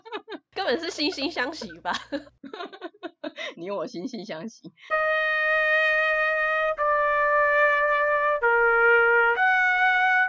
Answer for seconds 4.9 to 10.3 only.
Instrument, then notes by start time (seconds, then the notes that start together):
trumpet
4.90 D#5
6.77 D5
8.41 A#4
9.36 F#5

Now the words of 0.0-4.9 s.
根本是惺惺相惜吧。你我惺惺相惜，